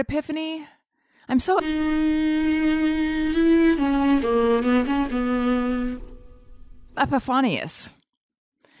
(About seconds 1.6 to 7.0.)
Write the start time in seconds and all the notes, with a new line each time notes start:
1.60 D#4
3.34 E4
3.77 C#4
4.22 A#3
4.63 B3
4.86 C#4
5.10 B3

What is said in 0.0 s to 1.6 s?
epiphany? I'm so